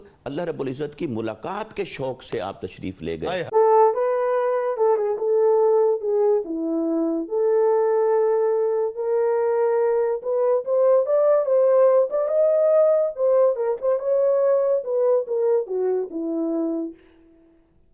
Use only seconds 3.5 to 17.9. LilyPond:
\new Staff \with { instrumentName = "horn" } { \time 4/4 \tempo 4 = 143 a'4 b'2 a'8 gis'8 | a'2 gis'4 e'4~ | e'4 a'2.~ | a'4 ais'2. |
b'4 c''4 d''4 c''4~ | c''8 d''8 dis''2 c''4 | ais'8 c''8 cis''2 b'4 | ais'4 fis'4 e'2 | }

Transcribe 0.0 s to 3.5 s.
اللہ رب العزت کی ملاقات کے شوق سے آپ تشریف لے گئے۔